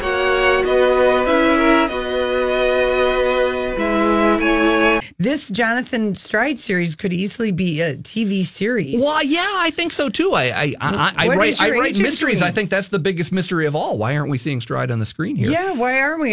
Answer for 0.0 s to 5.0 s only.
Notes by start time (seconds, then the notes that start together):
0.00 A#3 F#4 C#5 F#5
0.64 B3 B4 D#5
1.25 C#4 E4 E5
1.57 A#4
1.87 B3 F#4 B4 D#5
3.76 G#3 E4 E5
4.38 A3 C#5 G#5